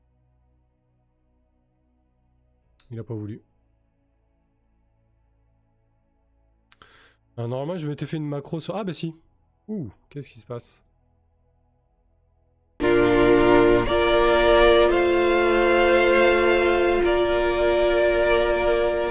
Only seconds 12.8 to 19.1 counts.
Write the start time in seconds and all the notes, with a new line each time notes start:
12.80 A#2 D4 F4 A#4
13.86 A#3 F4 A#4 D5
14.89 A3 C5 F5
17.03 A#3 A#4 D5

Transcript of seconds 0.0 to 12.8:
Il a pas voulu. normalement, je m'étais fait une macro sur. Ah, bah si. Ouh, qu'est-ce qui se passe?